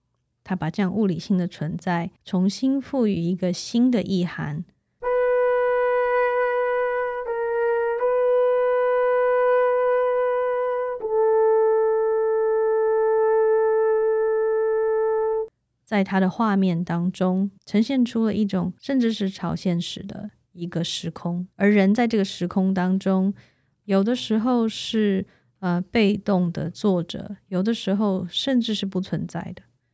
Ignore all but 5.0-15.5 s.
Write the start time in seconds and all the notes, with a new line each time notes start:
5.02 B4
7.26 A#4
7.99 B4
11.00 A4